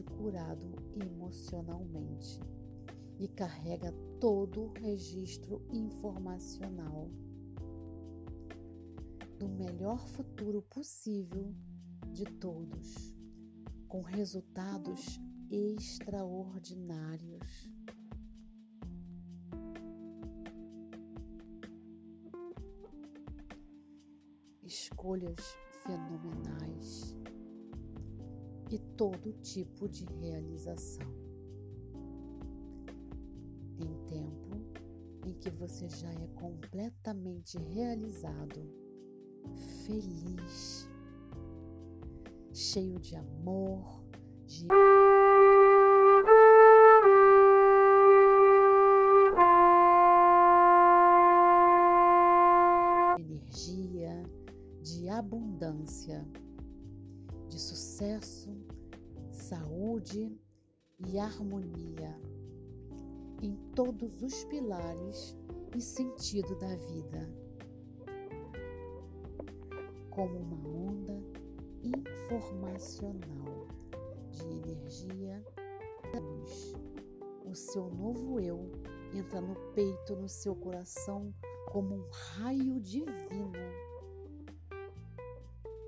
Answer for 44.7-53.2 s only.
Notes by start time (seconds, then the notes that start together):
44.70 G4
46.26 A4
47.02 G4
49.35 F4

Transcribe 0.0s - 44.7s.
curado emocionalmente e carrega todo o registro informacional do melhor futuro possível de todos, com resultados extraordinários. Escolhas fenomenais e todo tipo de realização. Em tempo em que você já é completamente realizado feliz, cheio de amor, de